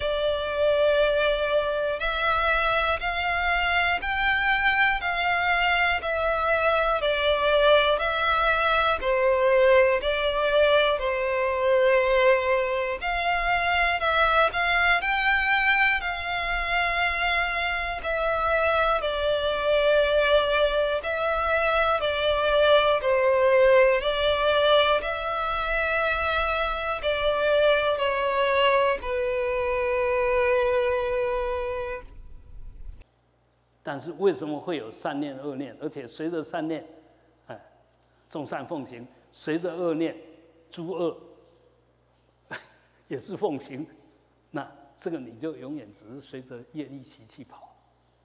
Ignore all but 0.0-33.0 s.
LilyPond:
\new Staff \with { instrumentName = "violin" } { \time 4/4 \tempo 4 = 60 d''2 e''4 f''4 | g''4 f''4 e''4 d''4 | e''4 c''4 d''4 c''4~ | c''4 f''4 e''8 f''8 g''4 |
f''2 e''4 d''4~ | d''4 e''4 d''4 c''4 | d''4 e''2 d''4 | cis''4 b'2. | }